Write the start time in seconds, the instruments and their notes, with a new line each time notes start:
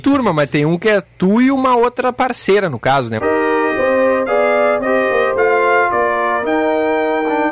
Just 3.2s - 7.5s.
3.20 tuba D#4, trombone G4, horn A#4, trumpet D#5
3.76 tuba C4, horn C5
4.25 tuba B3, trombone G#4, horn D5, trumpet F5
4.79 tuba C4, trombone G4, horn C5, trumpet D#5
5.10 tuba A#3
5.34 tuba A3, trombone F4, trumpet F5
5.91 tuba A#3, horn A#4, trumpet D5
6.42 trombone D#4, tuba D#4, trumpet G5
7.28 trombone D4